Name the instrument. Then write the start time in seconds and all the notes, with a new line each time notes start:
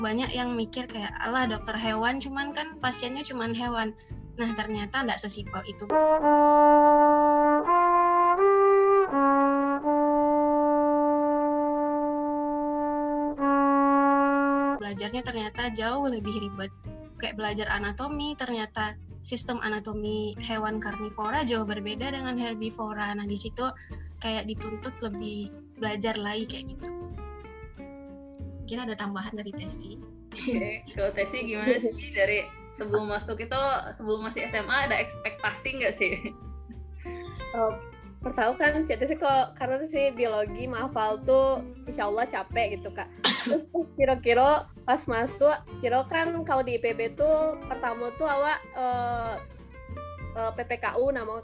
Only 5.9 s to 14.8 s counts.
trombone
5.90 D#4
6.21 D4
7.65 F4
8.37 G4
9.10 C#4
9.81 D4
13.37 C#4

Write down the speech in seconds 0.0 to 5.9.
Banyak yang mikir kayak Allah dokter hewan cuman kan pasiennya cuman hewan. Nah ternyata tidak sesimpel itu.